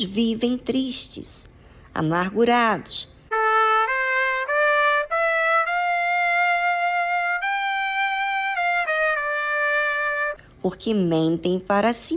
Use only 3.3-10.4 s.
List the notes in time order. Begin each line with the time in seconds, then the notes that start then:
3.31 A4
3.87 C5
4.47 D5
5.10 E5
5.66 F5
7.41 G5
8.56 F5
8.86 D#5
9.16 D5